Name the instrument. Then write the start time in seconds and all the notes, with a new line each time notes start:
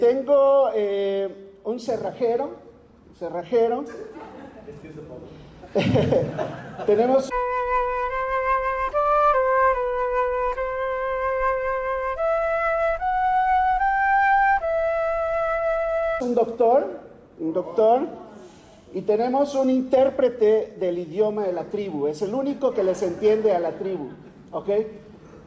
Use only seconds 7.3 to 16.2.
flute
7.30 B4
8.09 C5
8.93 D5
9.33 C5
9.73 B4
10.56 C5
12.16 E5
12.98 F#5
13.78 G5
14.60 E5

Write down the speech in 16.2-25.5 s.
un doctor, un doctor, y tenemos un intérprete del idioma de la tribu. Es el único que les entiende a la tribu. ¿Ok? Eh,